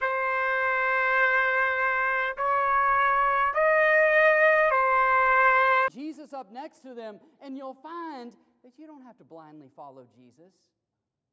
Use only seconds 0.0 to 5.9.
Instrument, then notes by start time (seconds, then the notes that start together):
trumpet
0.01 C5
2.37 C#5
3.53 D#5
4.71 C5